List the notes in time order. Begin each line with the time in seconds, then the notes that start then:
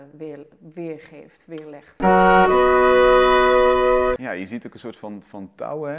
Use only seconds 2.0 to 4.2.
2.00 F#3 F#4 A#4 F#5
2.47 B3 B4 D#5